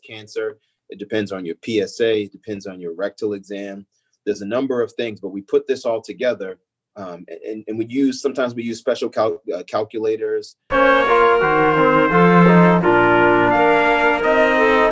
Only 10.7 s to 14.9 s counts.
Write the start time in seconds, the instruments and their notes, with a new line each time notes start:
10.70 cello A#3, trombone C#4, clarinet C5, trumpet C#5
11.05 trombone F4, clarinet A#4
11.40 cello D#3, trombone F#4, trumpet C5
11.76 trombone C4
12.09 cello F3, trombone F4, clarinet A4
12.47 trombone D#4
12.81 cello A#2, trombone D4, clarinet F4, trumpet A#4
13.50 cello A#3, clarinet A#4, trumpet F5
14.22 cello C4, trombone D#4, trumpet D#5
14.57 clarinet A4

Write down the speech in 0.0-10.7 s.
cancer it depends on your PSA. It depends on your rectal exam. There's a number of things, but we put this all together, um, and, and we use sometimes we use special cal- uh, calculators.